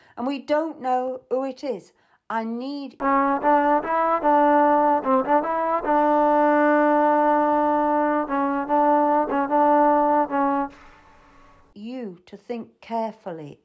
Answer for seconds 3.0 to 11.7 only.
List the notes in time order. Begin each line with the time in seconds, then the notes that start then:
3.00 C#4
3.42 D4
3.83 E4
4.21 D4
5.04 C4
5.24 D4
5.43 E4
5.85 D4
8.27 C#4
8.67 D4
9.29 C#4
9.48 D4
10.28 C#4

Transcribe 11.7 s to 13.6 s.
you to think carefully